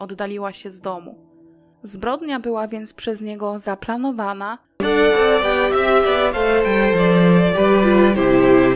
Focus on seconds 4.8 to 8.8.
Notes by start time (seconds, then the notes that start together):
4.80 D4 A4 D5 F#5
5.15 C4
5.41 B3 G4 G5
5.71 C4 E5
6.04 B3 D5
6.32 A3 A4 C5 F5
6.64 G3 G5
6.92 F3 D5
7.54 G3 G4 B4
7.83 F4
8.14 C3 E4 G4 C5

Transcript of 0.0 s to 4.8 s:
oddaliła się z domu. Zbrodnia była więc przez niego zaplanowana